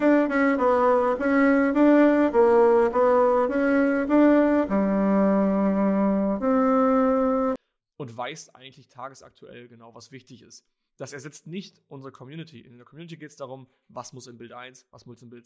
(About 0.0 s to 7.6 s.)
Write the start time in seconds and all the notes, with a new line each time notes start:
0.00 D4
0.29 C#4
0.57 B3
1.19 C#4
1.73 D4
2.32 A#3
2.92 B3
3.48 C#4
4.08 D4
4.69 G3
6.39 C4